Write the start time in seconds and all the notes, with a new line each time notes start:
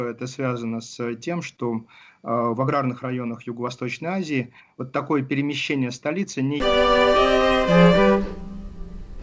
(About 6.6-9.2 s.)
6.60 B3 G4 D5
7.15 C4 D#5
7.41 C5
7.66 F3 G#4 D5
7.93 G3 G4 B4